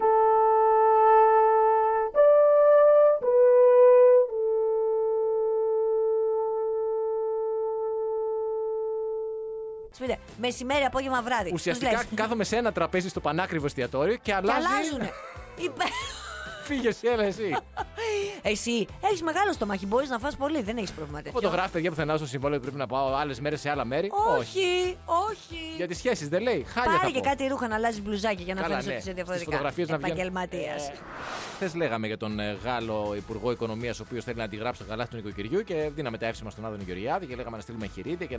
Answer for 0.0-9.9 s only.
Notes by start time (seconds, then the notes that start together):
0.00 A4
2.14 D5
3.21 B4
4.29 A4